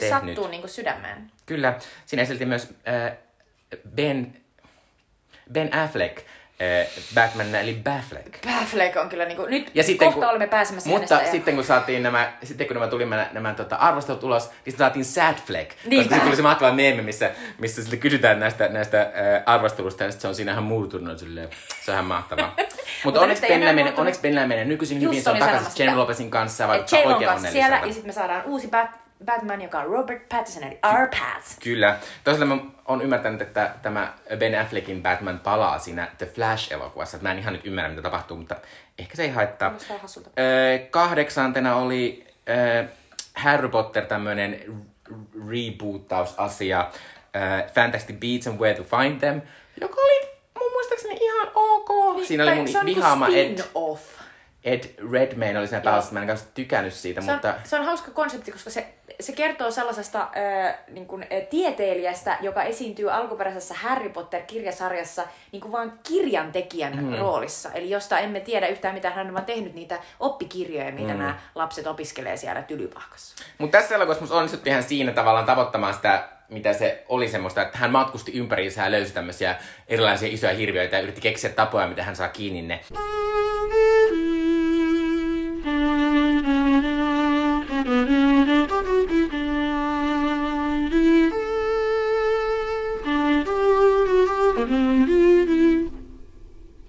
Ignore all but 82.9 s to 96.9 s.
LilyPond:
\new Staff \with { instrumentName = "viola" } { \time 4/4 \tempo 4 = 148 gis'2 a'4 e'4~ | e'2~ e'8. d'4~ d'16~ | d'8. cis'4 d'2 cis'16~ | cis'16 b8 cis'4 d'8 g'8 fis'8 e'8 d'16~ |
d'2.~ d'8. e'16~ | e'8. a'2.~ a'16~ | a'4 d'4 g'4. fis'8 | g'8. ais16 c'4 f'4 e'4 | }